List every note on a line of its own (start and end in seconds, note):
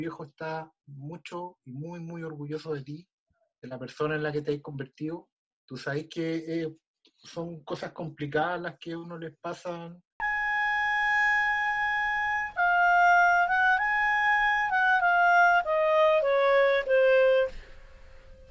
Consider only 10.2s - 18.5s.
10.20 12.52 G#5
12.55 13.47 F5
13.47 13.78 F#5
13.78 14.70 G#5
14.70 15.00 F#5
15.00 15.62 F5
15.64 16.22 D#5
16.22 16.84 C#5
16.86 17.48 C5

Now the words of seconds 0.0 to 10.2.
viejo está mucho y muy, muy orgulloso de ti, de la persona en la que te has convertido. Tú sabes que eh, son cosas complicadas las que a uno les pasan